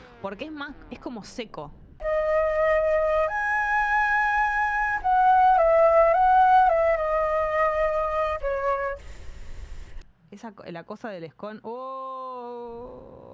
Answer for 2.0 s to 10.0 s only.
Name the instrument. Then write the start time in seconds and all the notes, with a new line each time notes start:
flute
2.00 D#5
3.28 G#5
5.02 F#5
5.58 E5
6.13 F#5
6.69 E5
6.96 D#5
8.41 C#5